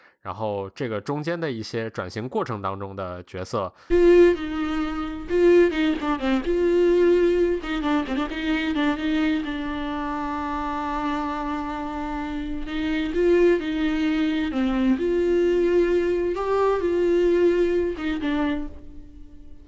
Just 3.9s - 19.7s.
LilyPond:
\new Staff \with { instrumentName = "viola" } { \time 4/4 \tempo 4 = 130 f'4 dis'2 f'4 | dis'8 d'8 c'8 f'2~ f'8 | dis'8 d'8 c'16 d'16 dis'4 d'8 dis'4 | d'1~ |
d'2. dis'4 | f'4 dis'2 c'4 | f'2. g'4 | f'2~ f'8 dis'8 d'4 | }